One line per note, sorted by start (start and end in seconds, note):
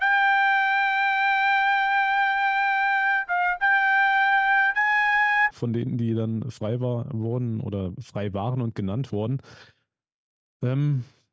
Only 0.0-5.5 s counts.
0.00 3.27 G5
3.27 3.57 F5
3.60 4.74 G5
4.74 5.48 G#5